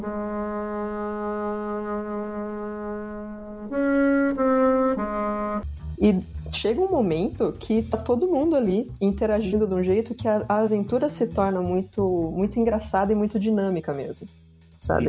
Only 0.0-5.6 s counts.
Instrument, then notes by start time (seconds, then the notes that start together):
bassoon
0.00 G#3
3.69 C#4
4.36 C4
4.96 G#3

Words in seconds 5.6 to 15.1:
E chega um momento que tá todo mundo ali interagindo de um jeito que a, a aventura se torna muito, muito engraçada e muito dinâmica mesmo, sabe?